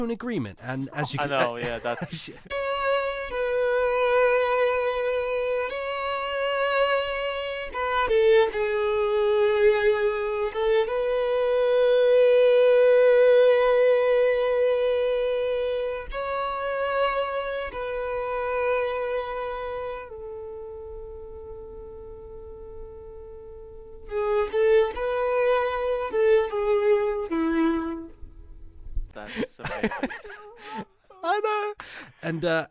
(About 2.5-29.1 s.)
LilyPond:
\new Staff \with { instrumentName = "violin" } { \time 4/4 \tempo 4 = 75 cis''4 b'2. | cis''2~ cis''8 b'8 a'8 gis'8~ | gis'2 a'8 b'4.~ | b'1~ |
b'4 cis''2 b'4~ | b'2 a'2~ | a'2. gis'8 a'8 | b'4. a'8 gis'4 e'4 | }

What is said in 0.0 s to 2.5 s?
an agreement, and as you I can, know, yeah, that's